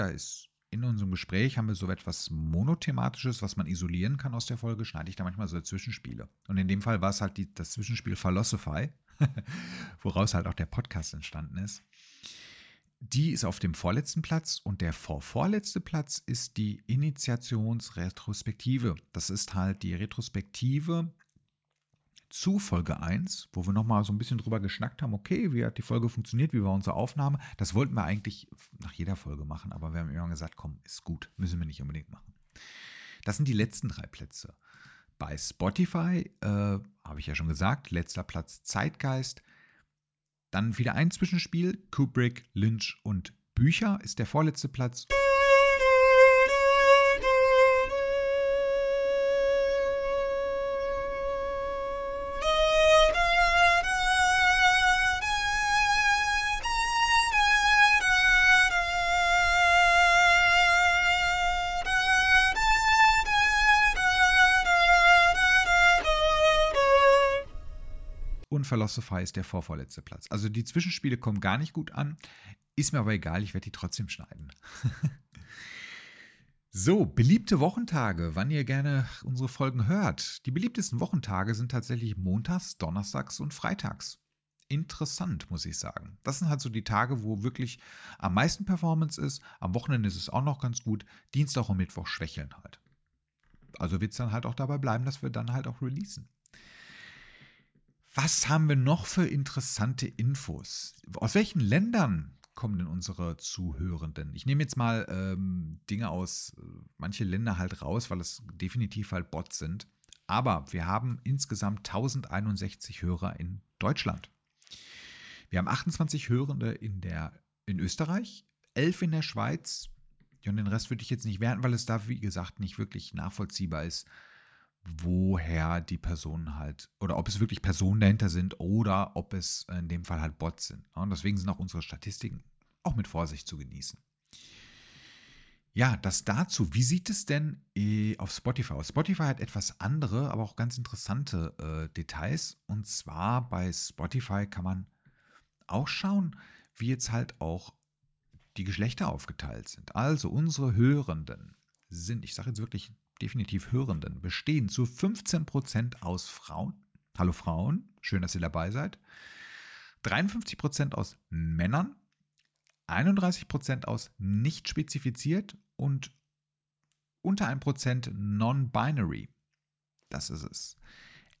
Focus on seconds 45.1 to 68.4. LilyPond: \new Staff \with { instrumentName = "violin" } { \time 4/4 \tempo 4 = 86 cis''4 c''4 cis''4 c''4 | cis''1~ | cis''2~ cis''8 dis''4 f''8~ | f''8 fis''2 gis''4.~ |
gis''8 ais''4 gis''4 fis''4 f''8~ | f''1 | fis''4 a''4 gis''4 fis''4 | f''4 fis''8 f''8 dis''4 cis''4 | }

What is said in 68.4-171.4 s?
und Philosophy ist der vorvorletzte Platz. Also die Zwischenspiele kommen gar nicht gut an. Ist mir aber egal, ich werde die trotzdem schneiden. so, beliebte Wochentage, wann ihr gerne unsere Folgen hört. Die beliebtesten Wochentage sind tatsächlich montags, donnerstags und freitags. Interessant, muss ich sagen. Das sind halt so die Tage, wo wirklich am meisten Performance ist. Am Wochenende ist es auch noch ganz gut. Dienstag und Mittwoch schwächeln halt. Also wird es dann halt auch dabei bleiben, dass wir dann halt auch releasen. Was haben wir noch für interessante Infos? Aus welchen Ländern kommen denn unsere Zuhörenden? Ich nehme jetzt mal ähm, Dinge aus äh, manche Länder halt raus, weil es definitiv halt Bots sind. Aber wir haben insgesamt 1061 Hörer in Deutschland. Wir haben 28 Hörende in, der, in Österreich, 11 in der Schweiz. Und den Rest würde ich jetzt nicht werten, weil es da, wie gesagt, nicht wirklich nachvollziehbar ist, woher die Personen halt, oder ob es wirklich Personen dahinter sind oder ob es in dem Fall halt Bots sind. Und deswegen sind auch unsere Statistiken auch mit Vorsicht zu genießen. Ja, das dazu. Wie sieht es denn äh, auf Spotify aus? Spotify hat etwas andere, aber auch ganz interessante äh, Details. Und zwar bei Spotify kann man auch schauen, wie jetzt halt auch die Geschlechter aufgeteilt sind. Also unsere Hörenden sind, ich sage jetzt wirklich definitiv Hörenden, bestehen zu 15% aus Frauen. Hallo Frauen, schön, dass ihr dabei seid. 53% aus Männern, 31% aus nicht spezifiziert und unter 1% non-binary. Das ist es.